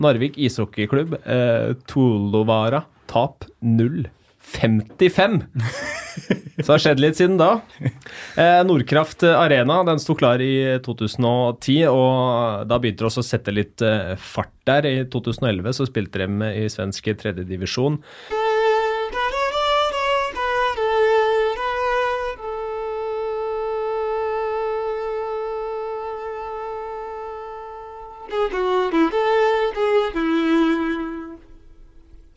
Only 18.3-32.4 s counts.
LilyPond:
\new Staff \with { instrumentName = "violin" } { \time 4/4 \tempo 4 = 147 a'2 b'8 cis''8 d''4 | cis''4 b'4 a'2 | b'2 a'2~ | a'1~ |
a'1~ | a'1~ | a'8 gis'8 fis'4 e'8 a'4. | gis'4 e'2. | }